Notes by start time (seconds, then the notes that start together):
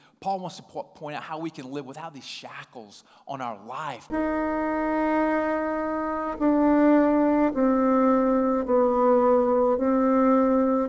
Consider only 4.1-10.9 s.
4.10 D#4
6.39 D4
7.53 C4
8.65 B3
9.77 C4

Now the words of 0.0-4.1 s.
Paul wants to point out how we can live without these shackles on our life.